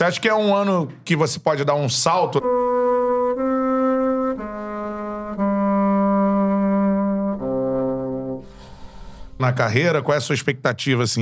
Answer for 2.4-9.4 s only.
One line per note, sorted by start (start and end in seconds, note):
2.40 3.35 B3
3.35 4.35 C4
4.36 5.36 G#3
5.36 7.36 G3
7.37 8.37 C3